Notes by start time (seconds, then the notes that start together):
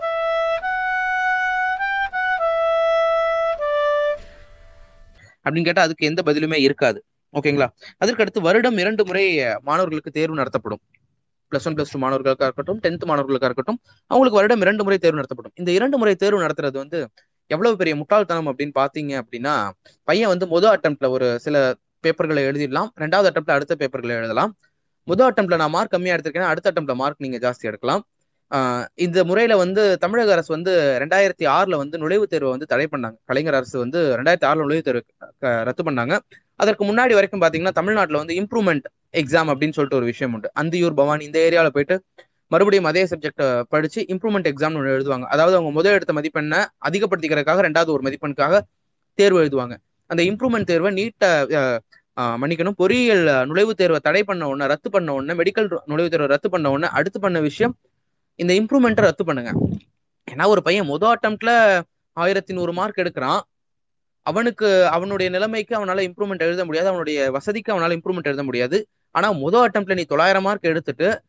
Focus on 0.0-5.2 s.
0.00 E5
0.61 F#5
1.78 G5
2.12 F#5
2.38 E5
3.58 D5